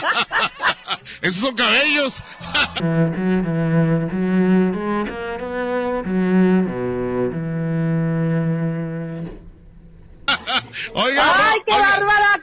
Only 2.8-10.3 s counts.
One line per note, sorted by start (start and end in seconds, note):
2.80 3.12 E3
3.15 3.43 F#3
3.43 4.08 E3
4.11 4.73 F#3
4.73 5.06 G#3
5.09 5.39 A#3
5.39 6.04 B3
6.04 6.67 F#3
6.67 7.31 B2
7.32 9.25 E3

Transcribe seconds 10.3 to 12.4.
Oiga, Ay, qué oiga, bárbara.